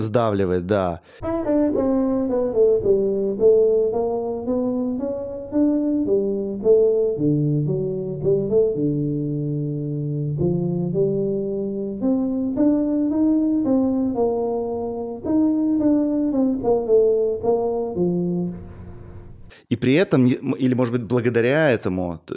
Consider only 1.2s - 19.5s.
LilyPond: \new Staff \with { instrumentName = "tuba" } { \time 4/4 \tempo 4 = 111 e'8 d'8 c'4 b8 a8 g4 | a4 ais4 b4 cis'4 | d'4 g4 a4 d4 | fis4 g8 a8 d2~ |
d4 f4 g2 | c'4 d'4 dis'4 c'4 | ais2 dis'4 d'4 | c'8 ais8 a4 ais4 f4 | }